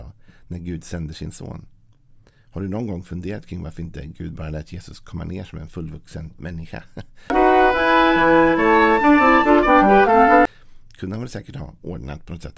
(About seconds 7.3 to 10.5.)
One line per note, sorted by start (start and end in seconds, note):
7.30 7.73 D#4
7.30 7.72 F#4
7.30 8.57 B4
7.30 7.72 F#5
7.73 8.15 E4
7.73 8.99 E4
7.73 8.55 G#5
8.15 8.56 E3
8.55 8.98 A3
8.55 8.99 C#5
8.55 9.61 A5
8.99 9.20 D4
8.99 9.19 D4
8.99 9.45 D5
9.19 9.40 C4
9.19 9.43 E4
9.44 9.65 D4
9.44 9.65 F4
9.44 9.61 A4
9.61 9.80 B3
9.61 9.87 D4
9.61 9.83 D5
9.61 10.05 G5
9.80 10.02 G3
9.87 10.08 G4
9.87 10.07 B4
10.05 10.26 A3
10.05 10.27 C4
10.05 10.45 A4
10.05 10.45 F5
10.27 10.45 B3
10.27 10.45 D4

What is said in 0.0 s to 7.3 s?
då, när Gud sänder sin son. Har du någon gång funderat kring varför inte Gud bara lät Jesus komma ner som en fullvuxen människa?